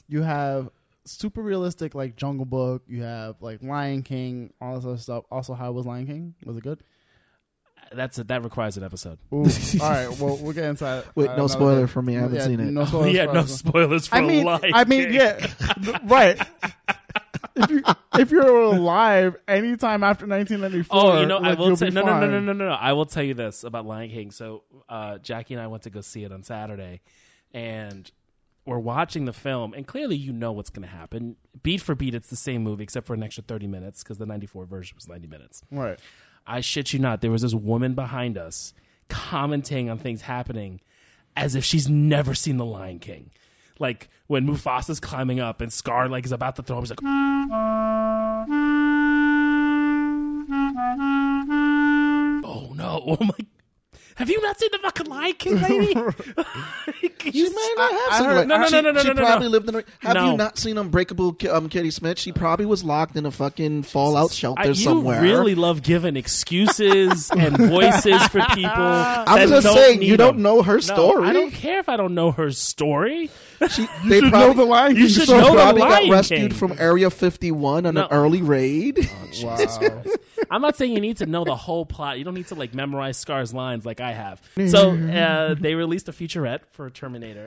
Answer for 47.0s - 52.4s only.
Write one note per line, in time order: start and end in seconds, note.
47.00 47.48 C#4
47.48 48.46 A3
48.46 50.45 D4
50.46 50.71 C#4
50.73 50.95 B3
50.95 51.44 C#4
51.46 52.43 D4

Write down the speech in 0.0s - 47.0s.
you have super realistic like Jungle Book. You have like Lion King, all this other stuff. Also, how was Lion King? Was it good? That's a, that requires an episode. Ooh. all right. Well, we'll get inside. uh, Wait, no spoiler day. for me. I haven't Yeah, seen it. No spoilers. yeah, for no spoilers for I mean, Lion I mean, yeah, right. if you if you're alive anytime after 1994, Oh, you know, I like, will you'll say no, no, no, no, no, no, no. I will tell you this about Lion King. So, uh, Jackie and I went to go see it on Saturday, and we're watching the film, and clearly, you know what's going to happen. Beat for beat, it's the same movie except for an extra thirty minutes because the '94 version was ninety minutes. Right. I shit you not. There was this woman behind us commenting on things happening as if she's never seen The Lion King. Like when Mufasa's climbing up and Scar like is about to throw him, he's like,